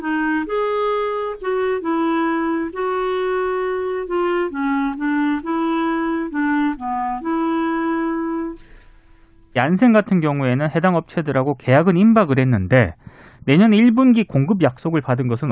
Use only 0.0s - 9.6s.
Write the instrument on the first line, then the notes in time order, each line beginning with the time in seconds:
clarinet
0.00 D#4
0.46 G#4
1.41 F#4
1.81 E4
2.73 F#4
4.07 F4
4.50 C#4
4.96 D4
5.43 E4
6.30 D4
6.76 B3
7.21 E4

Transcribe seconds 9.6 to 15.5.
얀센 같은 경우에는 해당 업체들하고 계약은 임박을 했는데 내년 1분기 공급 약속을 받은 것은